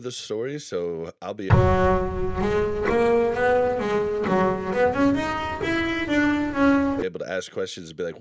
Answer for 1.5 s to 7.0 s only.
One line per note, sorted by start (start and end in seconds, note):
1.50 2.41 F#3
2.41 2.86 G#3
2.89 3.34 A#3
3.34 3.79 B3
3.79 4.25 G#3
4.27 4.72 F#3
4.72 4.94 B3
4.94 5.14 C#4
5.14 5.60 D#4
5.62 6.08 E4
6.08 6.53 D4
6.53 6.99 C#4